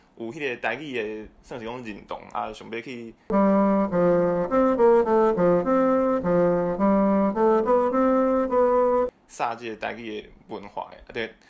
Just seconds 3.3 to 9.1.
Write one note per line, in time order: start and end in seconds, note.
3.30 3.88 G3
3.91 4.49 F3
4.49 4.77 C4
4.77 5.04 A#3
5.04 5.32 A3
5.36 5.63 F3
5.63 6.21 C4
6.22 6.77 F3
6.77 7.33 G3
7.33 7.62 A3
7.64 7.91 B3
7.91 8.48 C4
8.48 9.06 B3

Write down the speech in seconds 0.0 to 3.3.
有迄个台语的，算是讲认同啊，想要去